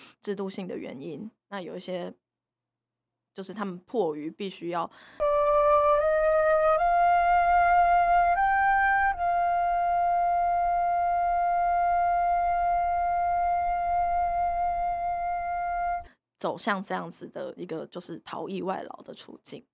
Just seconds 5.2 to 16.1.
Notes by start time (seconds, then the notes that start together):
5.20 D5
5.99 D#5
6.77 F5
8.35 G5
9.13 F5